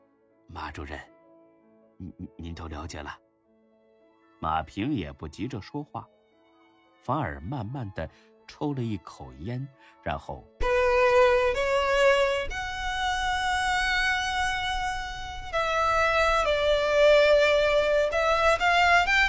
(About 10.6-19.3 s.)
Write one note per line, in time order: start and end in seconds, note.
10.61 11.54 B4
11.54 12.48 C#5
12.50 15.52 F#5
15.52 16.45 E5
16.45 18.09 D5
18.11 18.58 E5
18.59 19.06 F5
19.06 19.29 G5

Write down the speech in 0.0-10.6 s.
马主任，您您都了解了。”马平也不急着说话，反而慢慢的抽了一口烟，然后